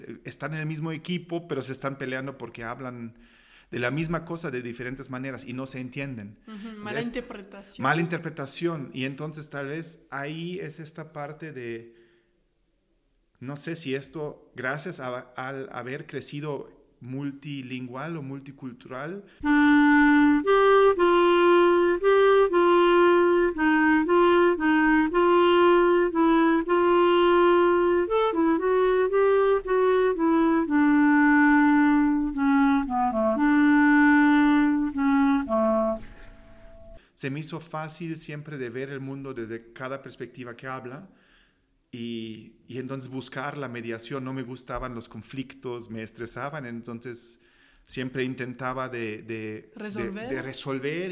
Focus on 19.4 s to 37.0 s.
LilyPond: \new Staff \with { instrumentName = "clarinet" } { \time 4/4 \tempo 4 = 116 d'2 g'4 f'4~ | f'4 g'4 f'2 | dis'4 f'4 dis'4 f'4~ | f'4 e'4 f'2~ |
f'8. a'8 e'8 fis'4 g'4 fis'16~ | fis'8. e'4 d'2~ d'16~ | d'4 cis'4 b8 a8 d'4~ | d'2 cis'4 a4 | }